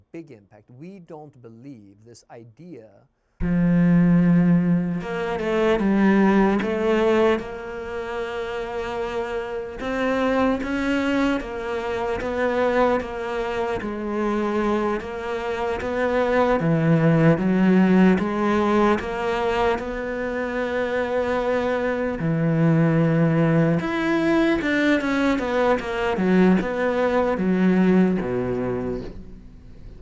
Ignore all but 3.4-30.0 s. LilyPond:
\new Staff \with { instrumentName = "cello" } { \time 4/4 \tempo 4 = 75 f2 ais8 a8 g4 | a4 ais2. | c'4 cis'4 ais4 b4 | ais4 gis4. ais4 b8~ |
b8 e4 fis4 gis4 ais8~ | ais8 b2. e8~ | e4. e'4 d'8 cis'8 b8 | ais8 fis8 b4 fis4 b,4 | }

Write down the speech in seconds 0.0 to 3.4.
big impact, we don't believe this idea